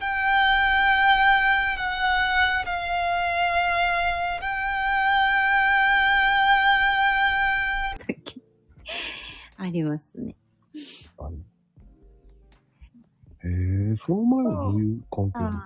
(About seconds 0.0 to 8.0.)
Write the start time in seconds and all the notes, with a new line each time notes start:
0.00 G5
1.76 F#5
2.65 F5
4.40 G5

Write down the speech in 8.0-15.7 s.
ありますね。へえ、その前はどういう関係